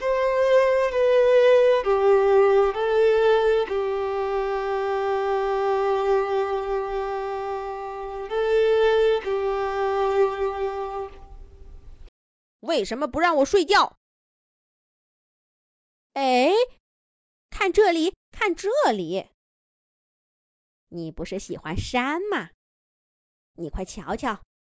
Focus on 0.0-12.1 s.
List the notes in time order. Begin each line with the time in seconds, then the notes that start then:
0.00 C5
0.91 B4
1.83 G4
2.74 A4
3.68 G4
8.29 A4
9.24 G4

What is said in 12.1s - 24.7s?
为什么不让我睡觉？”哎。看这里，看这里。你不是喜欢山吗？你快瞧瞧，